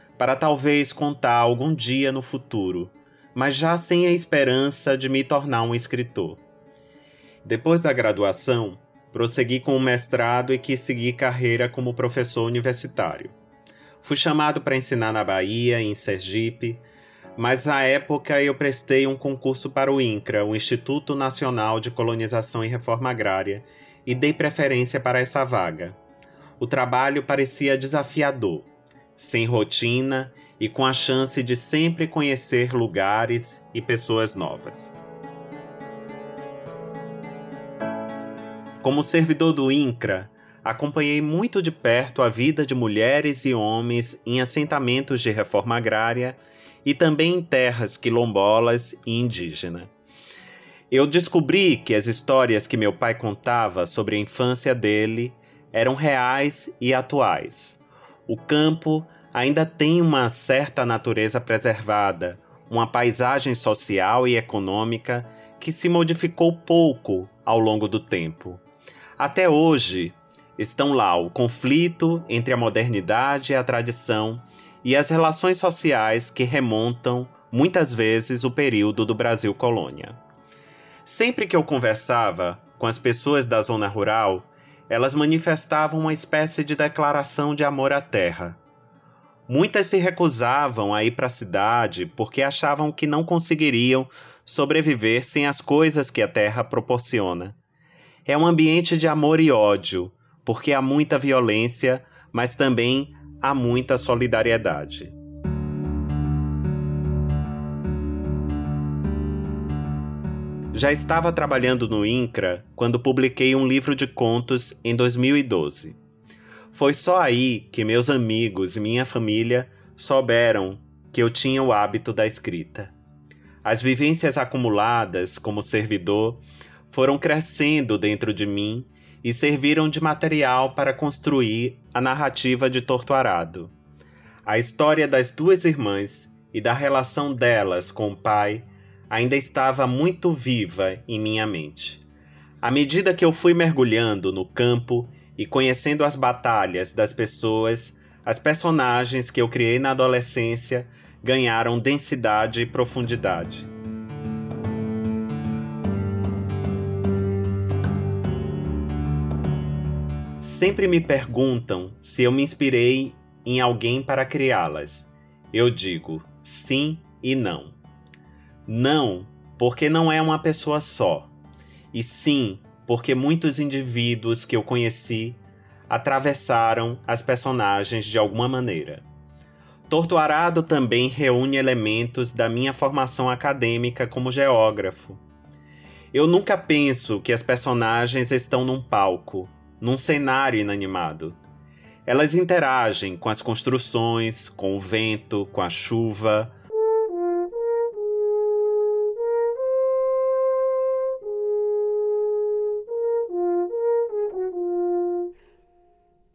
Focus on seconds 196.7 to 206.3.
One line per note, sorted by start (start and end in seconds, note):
196.70 197.08 A4
197.08 197.49 F4
197.51 197.93 A#4
197.93 199.16 G#4
199.16 199.56 A#4
199.56 201.20 C5
201.21 202.86 G#4
202.87 203.28 A#4
203.28 203.69 F4
203.69 204.09 A#4
204.09 204.30 G#4
204.32 204.51 F#4
204.51 205.33 F4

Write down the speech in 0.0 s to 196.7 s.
para talvez contar algum dia no futuro, mas já sem a esperança de me tornar um escritor. Depois da graduação, prossegui com o mestrado e quis seguir carreira como professor universitário. Fui chamado para ensinar na Bahia, em Sergipe, mas na época eu prestei um concurso para o INCRA, o Instituto Nacional de Colonização e Reforma Agrária, e dei preferência para essa vaga. O trabalho parecia desafiador, sem rotina e com a chance de sempre conhecer lugares e pessoas novas. Como servidor do INCRA, acompanhei muito de perto a vida de mulheres e homens em assentamentos de reforma agrária e também em terras quilombolas e indígenas. Eu descobri que as histórias que meu pai contava sobre a infância dele eram reais e atuais. O campo ainda tem uma certa natureza preservada, uma paisagem social e econômica que se modificou pouco ao longo do tempo. Até hoje, estão lá o conflito entre a modernidade e a tradição e as relações sociais que remontam muitas vezes o período do Brasil colônia. Sempre que eu conversava com as pessoas da zona rural, elas manifestavam uma espécie de declaração de amor à terra. Muitas se recusavam a ir para a cidade porque achavam que não conseguiriam sobreviver sem as coisas que a terra proporciona. É um ambiente de amor e ódio, porque há muita violência, mas também há muita solidariedade. Já estava trabalhando no INCRA quando publiquei um livro de contos em 2012. Foi só aí que meus amigos e minha família souberam que eu tinha o hábito da escrita. As vivências acumuladas como servidor foram crescendo dentro de mim e serviram de material para construir a narrativa de Torturado. A história das duas irmãs e da relação delas com o pai ainda estava muito viva em minha mente. À medida que eu fui mergulhando no campo e conhecendo as batalhas das pessoas, as personagens que eu criei na adolescência ganharam densidade e profundidade. Sempre me perguntam se eu me inspirei em alguém para criá-las. Eu digo sim e não. Não, porque não é uma pessoa só. E sim, porque muitos indivíduos que eu conheci atravessaram as personagens de alguma maneira. Tortuarado também reúne elementos da minha formação acadêmica como geógrafo. Eu nunca penso que as personagens estão num palco, num cenário inanimado. Elas interagem com as construções, com o vento, com a chuva,